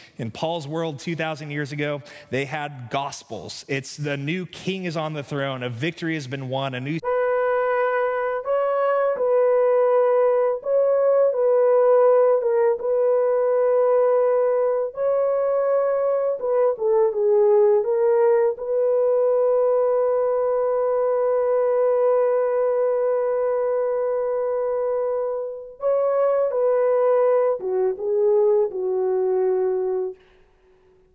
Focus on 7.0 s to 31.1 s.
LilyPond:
\new Staff \with { instrumentName = "horn" } { \time 4/4 \tempo 4 = 83 b'2 cis''4 b'4~ | b'4 cis''4 b'4. ais'8 | b'2. cis''4~ | cis''4 b'8 a'8 gis'4 ais'4 |
b'1~ | b'1~ | b'2 cis''4 b'4~ | b'8 fis'8 gis'4 fis'2 | }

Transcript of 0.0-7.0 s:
In Paul's world 2,000 years ago, they had gospels. It's the new king is on the throne, a victory has been won, a new